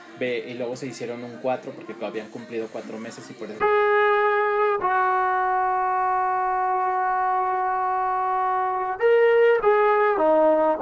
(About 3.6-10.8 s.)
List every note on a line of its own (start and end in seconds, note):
3.60 4.79 G#4
4.81 8.99 F#4
8.99 9.59 A#4
9.62 10.17 G#4
10.17 10.77 D#4